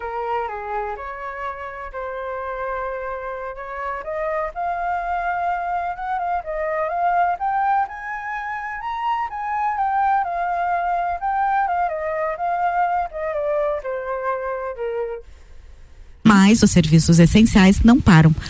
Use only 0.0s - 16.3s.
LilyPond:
\new Staff \with { instrumentName = "flute" } { \time 4/4 \tempo 4 = 126 ais'4 gis'4 cis''2 | c''2.~ c''8 cis''8~ | cis''8 dis''4 f''2~ f''8~ | f''8 fis''8 f''8 dis''4 f''4 g''8~ |
g''8 gis''2 ais''4 gis''8~ | gis''8 g''4 f''2 g''8~ | g''8 f''8 dis''4 f''4. dis''8 | d''4 c''2 ais'4 | }